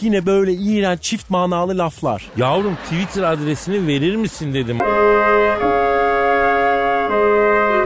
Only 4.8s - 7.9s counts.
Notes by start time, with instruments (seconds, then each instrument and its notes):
4.80 tuba G#3, clarinet G#4, trumpet C5, flute D#5
5.59 tuba C#4, trumpet C#5, flute F5
7.08 tuba G#3, trumpet C5, flute D#5
7.68 clarinet F#4